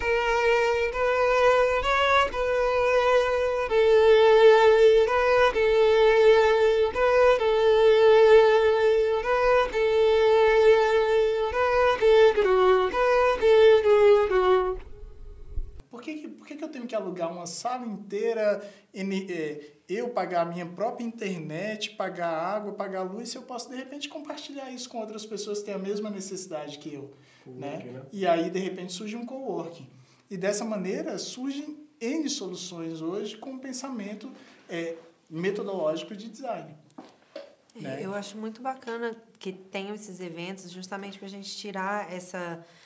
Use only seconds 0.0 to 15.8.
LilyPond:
\new Staff \with { instrumentName = "violin" } { \time 4/4 \tempo 4 = 130 ais'2 b'2 | cis''4 b'2. | a'2. b'4 | a'2. b'4 |
a'1 | b'4 a'2.~ | a'4 b'4 a'8. gis'16 fis'4 | b'4 a'4 gis'4 fis'4 | }